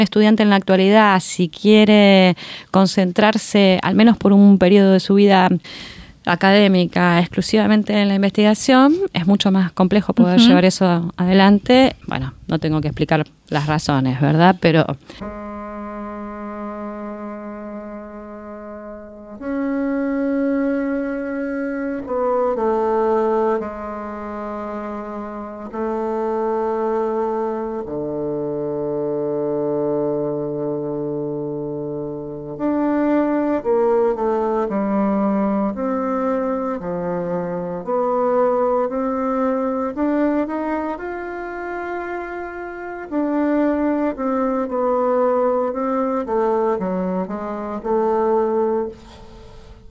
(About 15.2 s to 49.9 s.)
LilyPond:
\new Staff \with { instrumentName = "bassoon" } { \time 4/4 \tempo 4 = 57 gis1 | cis'2~ cis'8 b8 a4 | gis2 a2 | d1~ |
d8 d'4 ais8 a8 g4 c'8~ | c'8 f4 b4 c'4 d'8 | dis'8 f'2 d'4 c'8 | b4 c'8 a8 fis8 gis8 a4 | }